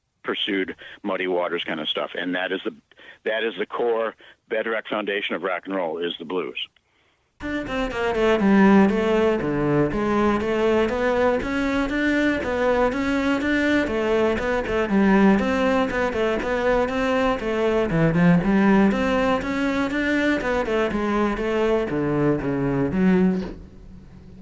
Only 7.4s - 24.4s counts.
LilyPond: \new Staff \with { instrumentName = "cello" } { \time 4/4 \tempo 4 = 120 d'8 c'8 ais8 a8 g4 a4 | d4 gis4 a4 b4 | cis'4 d'4 b4 cis'4 | d'4 a4 b8 a8 g4 |
c'4 b8 a8 b4 c'4 | a4 e8 f8 g4 c'4 | cis'4 d'4 b8 a8 gis4 | a4 d4 cis4 fis4 | }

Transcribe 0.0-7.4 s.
pursued Muddy Waters kind of stuff, and that is the that is the core bedrock foundation of rock and roll is the blues.